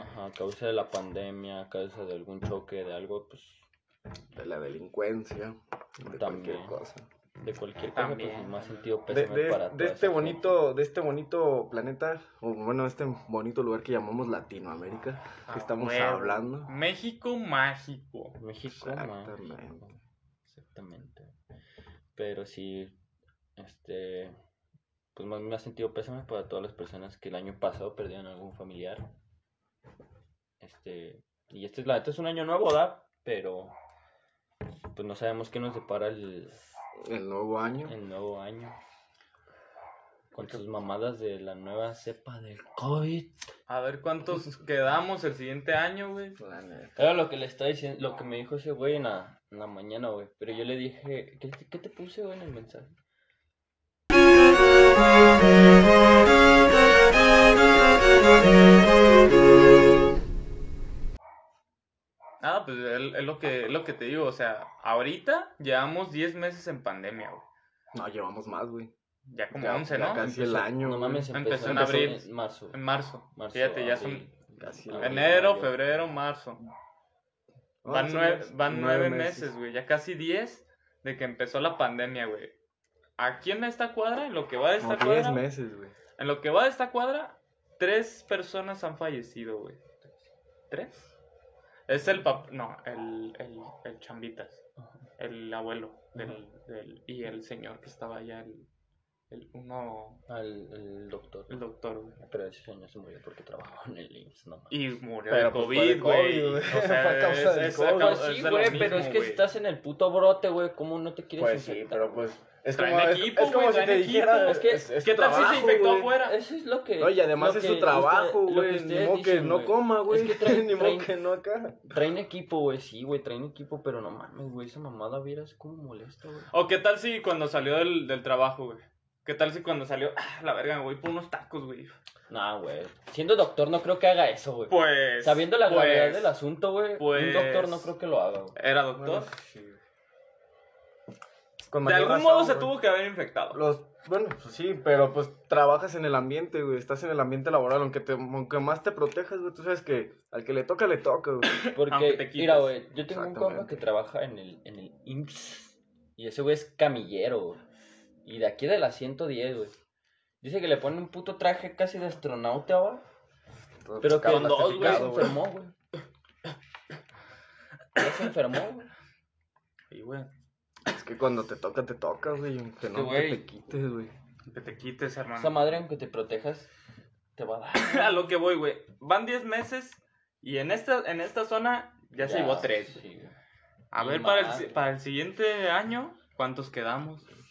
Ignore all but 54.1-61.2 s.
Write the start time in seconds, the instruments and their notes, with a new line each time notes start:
54.10 cello C#4, viola F4, violin C#5 G#5
54.35 cello C4
54.52 cello A#3, viola F#4, violin F#5
54.94 cello G#3, viola G#4, violin F5
55.40 cello F#3, viola A#4, violin D#5
55.82 cello G#3, viola G#4, violin C5
56.25 cello C#4, violin C#5 F5
56.71 cello C4, viola A#4, violin F#5
56.91 cello A#3
57.12 cello C4, viola G#4, violin D#5 G#5
57.55 cello C#4, violin C#5 F5
57.79 cello C4
57.99 cello A#3, viola F#4, violin F#5
58.20 cello G#3, viola G#4, violin F5
58.41 cello F#3, viola A#4, violin D#5
58.84 cello G#3, viola G#4, violin C5
59.08 viola F#4
59.28 cello C#3, viola F4, violin G#4 C#5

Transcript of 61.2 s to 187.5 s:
Ah, pues es es lo que, es lo que te digo. O sea, ahorita llevamos 10 meses en pandemia, güey. No, llevamos más, güey. Ya como Ya- 11, ya ¿no? casi el año. No mames, empezó, Empezó en empezó abril. En marzo. En marzo. Marzo, Fíjate, ya son. Casi Ah, el en año. enero, febrero, marzo. Van, Once nueve, meses, van nueve meses, güey. Ya casi 10 de que empezó la pandemia, güey. Aquí en esta cuadra, en lo que va de esta Como 10 cuadra, meses, güey. en lo que va de esta cuadra, tres personas han fallecido, güey. ¿Tres? Es el pap... No, el, el, el chambitas. El abuelo del, del... Y el señor que estaba allá, el... el uno... Al el doctor. El doctor, güey. Pero ese señor se murió porque trabajaba en el IMSS, no mames. Y murió Pero, de pues, COVID, güey. O Fue sea, a causa es, del COVID. Pues sí, es de lo güey, pero mismo, es que güey. estás en el puto brote, güey. ¿Cómo no te quieres Pues sí, infectar? pero pues. Es Traen como, es- equipo, es como güey, si te dijera. Es que- es, es ¿Qué tal si se trabajo, infectó güey. afuera? Eso es lo que. No, y además es su trabajo, güey. Ni modo que no coma, güey. Es que traen- Ni modo que no acá. Traen equipo, güey, sí, güey, traen equipo, pero no mames, güey, esa mamada vieras cómo molesta, güey. ¿O qué tal si cuando salió del, del trabajo, güey? ¿Qué tal si cuando salió, ah, la verga, me voy por unos tacos, güey? Nah, güey. Siendo doctor no creo que haga eso, güey. Pues. Sabiendo la pues, gravedad del asunto, güey, un pues- doctor no creo que lo haga, güey. Era doctor. Bueno, sí. Con de algún razón, modo se güey. tuvo que haber infectado. Los, bueno, pues sí, pero pues trabajas en el ambiente, güey. Estás en el ambiente laboral, aunque te, aunque más te protejas, güey. Tú sabes que al que le toca, le toca, güey. Porque, te mira, güey, yo tengo un compa que trabaja en el, en el IMSS y ese güey es camillero, güey. Y de aquí de la 110, güey. Dice que le ponen un puto traje casi de astronauta, güey. Todo Pero que todo dos, güey, se enfermó, güey. Ya se enfermó, güey. Y, güey, Es que cuando te toca, te toca, güey. Aunque no güey. te quites, güey. que te quites, hermano. Esa madre, aunque te protejas, te va a dar. a lo que voy, güey. Van 10 meses y en esta, en esta zona ya, se llevó 3. Sí, güey. A Y ver, para el, para el siguiente año, ¿cuántos quedamos?